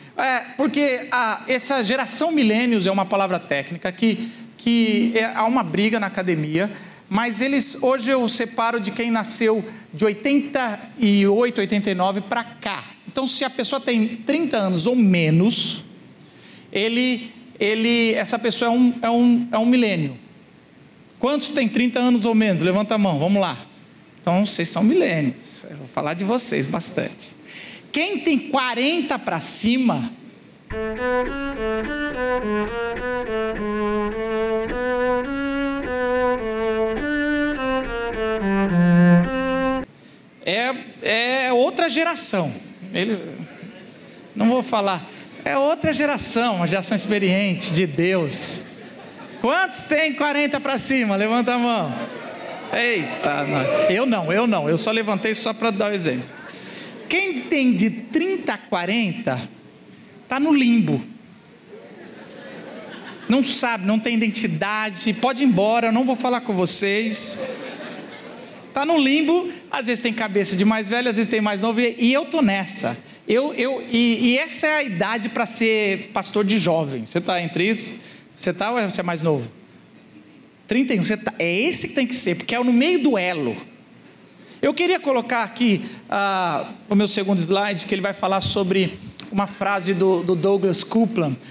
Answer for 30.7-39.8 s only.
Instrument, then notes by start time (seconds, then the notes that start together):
cello
30.71 A3
30.97 B3
31.27 C#4
31.56 A3
31.87 D4
32.14 B3
32.41 G#3
32.67 A#3
32.99 B3
33.26 A3
33.58 G#3
34.12 A3
34.70 B3
35.25 C#4
35.86 B3
36.38 A3
37.00 D4
37.56 C4
37.85 A#3
38.14 A3
38.40 G3
38.69 F3
39.24 C4